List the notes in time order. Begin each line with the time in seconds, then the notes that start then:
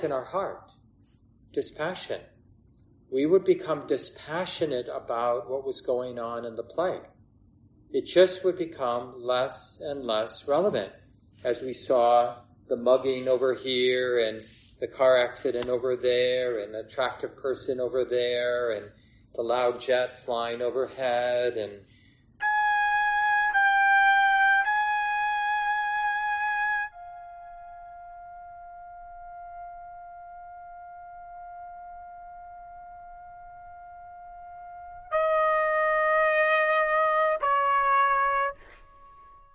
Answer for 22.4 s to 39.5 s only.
22.40 G#5
23.53 G5
24.64 G#5
26.90 F5
35.10 D#5
37.41 C#5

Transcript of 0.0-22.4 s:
in our heart? Dispassion. We would become dispassionate about what was going on in the play. It just would become less and less relevant as we saw the mugging over here and the car accident over there and attractive person over there and the loud jet flying overhead and